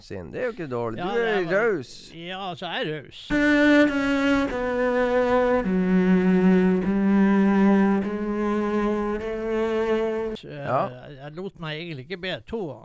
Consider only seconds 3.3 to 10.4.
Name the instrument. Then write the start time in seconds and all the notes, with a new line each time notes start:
cello
3.30 D4
3.88 C#4
4.51 B3
5.64 F#3
6.84 G3
8.03 G#3
9.20 A3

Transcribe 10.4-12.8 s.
Eh, Ja. Jeg, lot meg egentlig ikke be to.